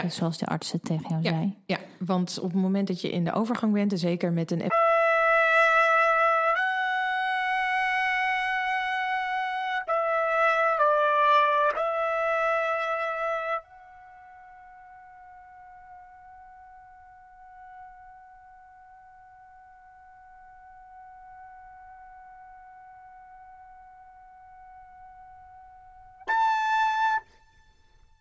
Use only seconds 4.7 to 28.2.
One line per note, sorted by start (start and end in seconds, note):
4.70 6.55 E5
6.55 9.83 F#5
9.87 10.78 E5
10.78 11.71 D5
11.76 13.63 E5
13.63 26.27 F#5
26.27 27.21 A5